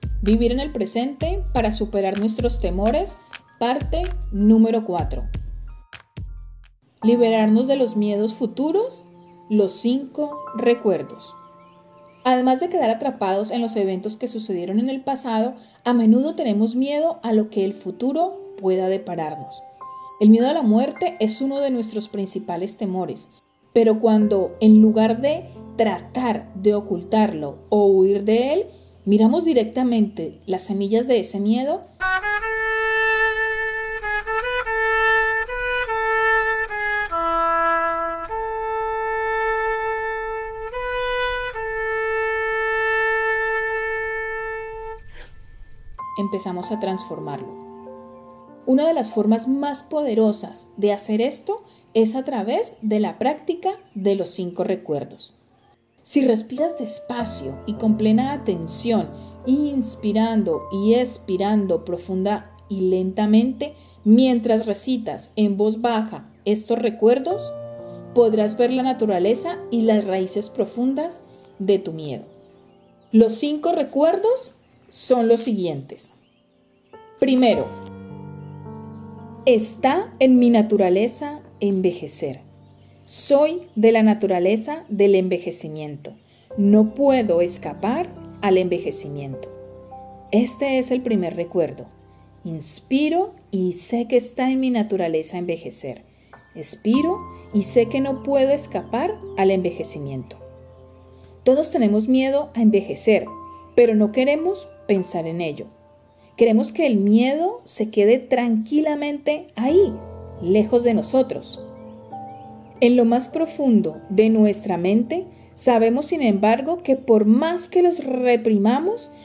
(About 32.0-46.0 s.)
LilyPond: \new Staff \with { instrumentName = "oboe" } { \time 4/4 \tempo 4 = 148 fis'8 gis'8 a'2.~ | a'4 gis'8 a'8 b'8 a'4.~ | a'8 b'4 a'2 gis'8~ | gis'8 e'2. a'8~ |
a'1~ | a'4. b'2 a'8~ | a'1~ | a'1 | }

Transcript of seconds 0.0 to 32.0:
Vivir en el presente para superar nuestros temores. Parte número 4. Liberarnos de los miedos futuros. Los cinco recuerdos. Además de quedar atrapados en los eventos que sucedieron en el pasado, a menudo tenemos miedo a lo que el futuro pueda depararnos. El miedo a la muerte es uno de nuestros principales temores, pero cuando en lugar de tratar de ocultarlo o huir de él, miramos directamente las semillas de ese miedo,